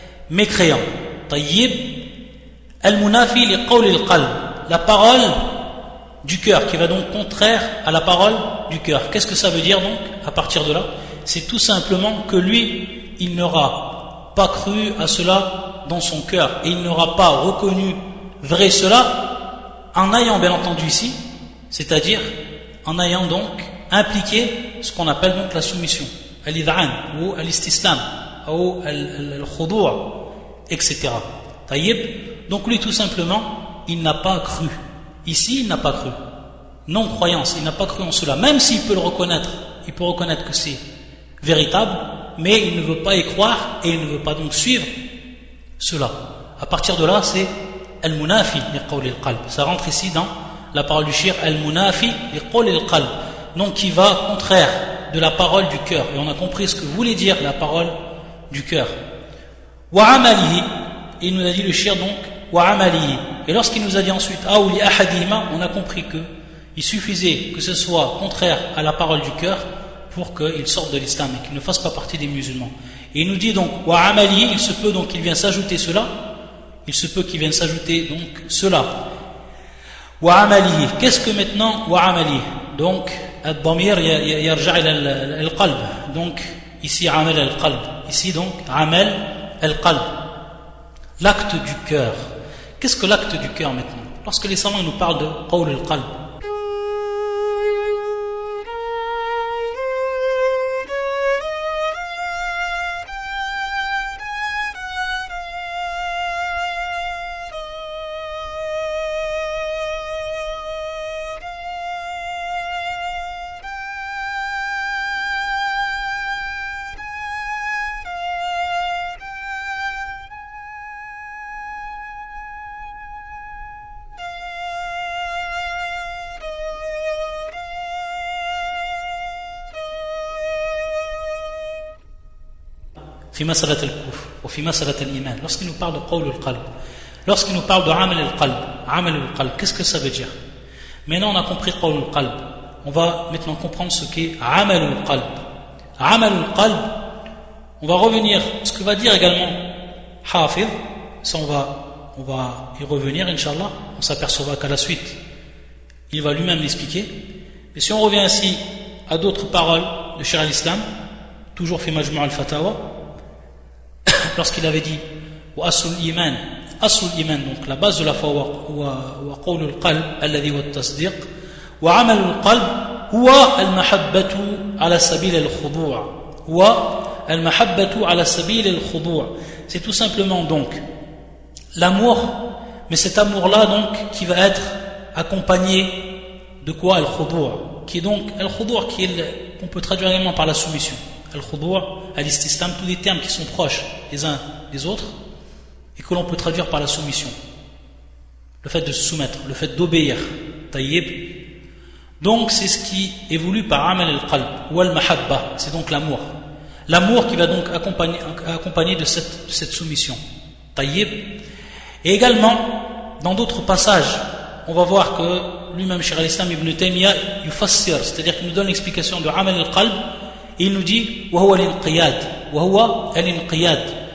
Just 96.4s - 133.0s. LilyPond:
\new Staff \with { instrumentName = "violin" } { \time 4/4 \tempo 4 = 54 gis'2 ais'4 c''4 | cis''8 dis''8 f''4 g''4 gis''8 fis''8 | f''2 dis''2~ | dis''4. f''2 g''8~ |
g''2~ g''8 gis''4 f''8~ | f''8 g''4 gis''2~ gis''8~ | gis''4 f''2 dis''4 | f''2 dis''2 | }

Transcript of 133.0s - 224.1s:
في مسألة الكفر وفي مسألة الإيمان lorsqu'ils nous parlent de قول القلب lorsqu'ils nous parlent de عمل القلب عمل القلب qu'est-ce que ça veut dire maintenant on a compris قول القلب on va maintenant comprendre ce qu'est عمل القلب Amal al-qalb, on va revenir, ce que va dire également Hafid, on va, on va y revenir, Inch'Allah, on s'apercevra qu'à la suite, il va lui-même l'expliquer. Mais si on revient ainsi à d'autres paroles de Cheikh al-Islam, toujours fait Majmu' al-Fatawa, lorsqu'il avait dit wa asul iman asul iman donc la base de la foi wa qawl al-qalb alladhi wa tasdiq wa amal al-qalb هو المحبة على سبيل الخضوع هو المحبة على سبيل الخضوع c'est tout simplement donc l'amour mais cet amour là donc qui va être accompagné de quoi Al-Khudur, qui est donc Al-Khudur, qui est qu'on peut traduire également par la soumission. Al-Khudur, Al-Istislam, tous les termes qui sont proches les uns des autres et que l'on peut traduire par la soumission. Le fait de se soumettre, le fait d'obéir. Taïb. Donc c'est ce qui est voulu par Amal al-Qalb ou al-Mahabba, c'est donc l'amour. L'amour qui va donc accompagner, accompagner de, cette, de cette soumission. Taïb. Et également, dans d'autres passages, on va voir que lui-même, Cheikh al-Islam ibn Taymiyyah, yufassir, c'est-à-dire qu'il nous donne l'explication de Amal al-Qalb, et il nous dit وهو الانقياد وهو الانقياد